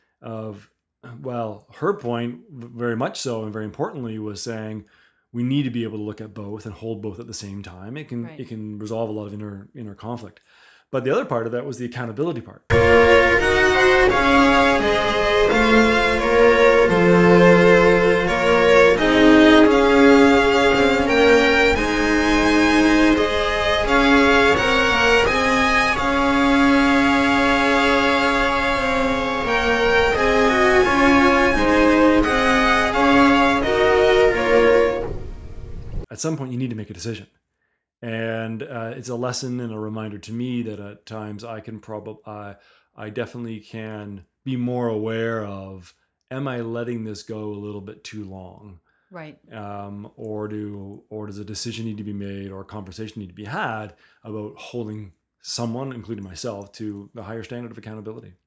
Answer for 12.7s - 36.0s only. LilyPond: <<
  \new Staff \with { instrumentName = "violin" } { \time 4/4 \tempo 4 = 86 cis''4 fis''4 f''4 dis''4 | f''4 cis''4 c''2 | cis''4 dis''4 f''2 | g''4 gis''2 dis''4 |
f''4 fis''4 gis''4 f''4~ | f''1 | g''4 gis''2. | fis''4 f''4 dis''4 cis''4 | }
  \new Staff \with { instrumentName = "viola" } { \time 4/4 ais'4. c''8 cis''4 c''4~ | c''4 ais'4 a'2 | ais'4 gis'2. | ais'4 c''2. |
cis''2 dis''4 cis''4~ | cis''1~ | cis''4 dis''4 cis''4 c''4 | dis''4 cis''4 ais'2 | }
  \new Staff \with { instrumentName = "cello" } { \time 4/4 f'4 fis'4 gis'2 | f'1~ | f'4 dis'4 cis'2~ | cis'4 dis'2 gis'4~ |
gis'4 ais'4 gis'2~ | gis'1 | ais'4 gis'8 fis'8 f'4 dis'4 | gis'2 fis'4 f'4 | }
  \new Staff \with { instrumentName = "double bass" } { \time 4/4 ais4 dis'4 cis'4 gis4 | a4 ais4 f2 | ais4 c'4 cis'4. c'8 | ais4 gis2. |
cis'4 c'8 ais8 c'4 cis'4~ | cis'2. c'4 | ais4 c'4 cis'4 gis4 | c'4 cis'4 dis'4 ais4 | }
>>